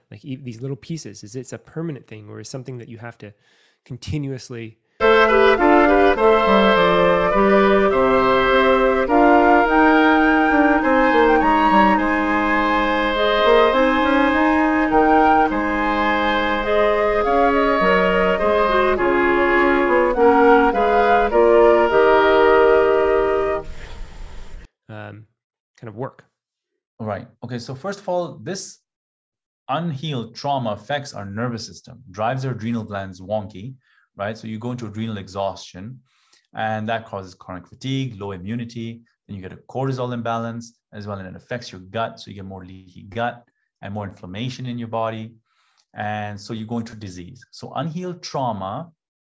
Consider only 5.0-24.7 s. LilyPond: <<
  \new Staff \with { instrumentName = "flute" } { \time 4/4 \tempo 4 = 103 e''4 f''4 e''4 d''4~ | d''4 e''2 f''4 | g''2 gis''8. g''16 ais''4 | gis''2 dis''4 gis''4~ |
gis''4 g''4 gis''2 | dis''4 f''8 dis''2~ dis''8 | cis''2 fis''4 f''4 | d''4 dis''2. | }
  \new Staff \with { instrumentName = "oboe" } { \time 4/4 c''8 b'8 a'8 b'8 c''2 | b'4 c''2 ais'4~ | ais'2 c''4 cis''4 | c''1~ |
c''4 ais'4 c''2~ | c''4 cis''2 c''4 | gis'2 ais'4 b'4 | ais'1 | }
  \new Staff \with { instrumentName = "clarinet" } { \time 4/4 a'8 g'8 f'8 g'8 a'2 | g'2. f'4 | dis'1~ | dis'2 gis'4 dis'4~ |
dis'1 | gis'2 ais'4 gis'8 fis'8 | f'2 cis'4 gis'4 | f'4 g'2. | }
  \new Staff \with { instrumentName = "bassoon" } { \time 4/4 a4 d'4 a8 g8 f4 | g4 c4 c'4 d'4 | dis'4. d'8 c'8 ais8 gis8 g8 | gis2~ gis8 ais8 c'8 cis'8 |
dis'4 dis4 gis2~ | gis4 cis'4 fis4 gis4 | cis4 cis'8 b8 ais4 gis4 | ais4 dis2. | }
>>